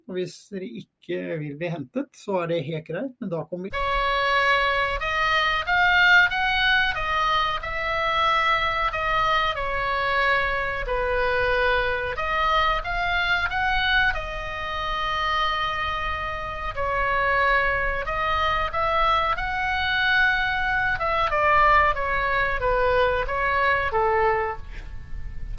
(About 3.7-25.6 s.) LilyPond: \new Staff \with { instrumentName = "oboe" } { \time 4/4 \tempo 4 = 92 cis''2 dis''4 f''4 | fis''4 dis''4 e''2 | dis''4 cis''2 b'4~ | b'4 dis''4 f''4 fis''4 |
dis''1 | cis''2 dis''4 e''4 | fis''2~ fis''8 e''8 d''4 | cis''4 b'4 cis''4 a'4 | }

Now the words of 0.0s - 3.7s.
og Hvis dere ikke vil bli hentet, så er det helt greit, men da kommer